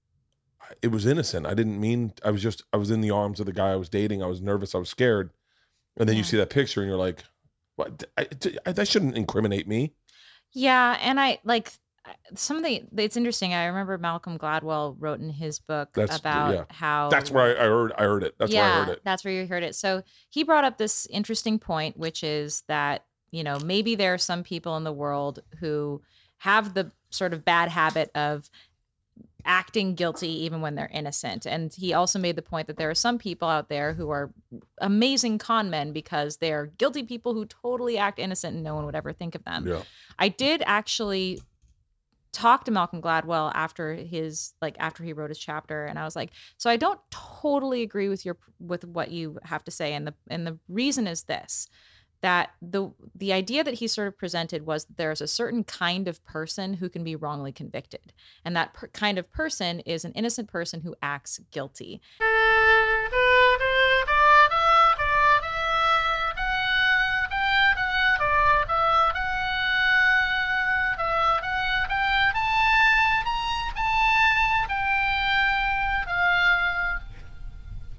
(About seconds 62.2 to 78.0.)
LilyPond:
\new Staff \with { instrumentName = "oboe" } { \time 4/4 \tempo 4 = 130 a'2 b'4 c''4 | d''4 e''4 d''4 e''4~ | e''4 fis''2 g''4 | fis''4 d''4 e''4 fis''4~ |
fis''2. e''4 | fis''4 g''4 a''2 | ais''4 a''2 g''4~ | g''2 f''2 | }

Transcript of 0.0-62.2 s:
it was innocent i didn't mean i was just i was in the arms of the guy i was dating i was nervous i was scared and then you see that picture and you're like what I, I, that shouldn't incriminate me Yeah, and I like some of the. It's interesting. I remember Malcolm Gladwell wrote in his book That's- about yeah. how that's where I, I heard i heard it that's yeah, where i heard it That's where you heard it. So he brought up this interesting point, which is that, you know, maybe there are some people in the world who have the sort of bad habit of acting guilty even when they're innocent. And he also made the point that there are some people out there who are amazing con men because they're guilty people who totally act innocent and no one would ever think of them. yeah I did actually talk to Malcolm Gladwell after his like after he wrote his chapter and I was like so I don't totally agree with your with what you have to say and the and the reason is this that the the idea that he sort of presented was that there's a certain kind of person who can be wrongly convicted. And that per- kind of person is an innocent person who acts guilty.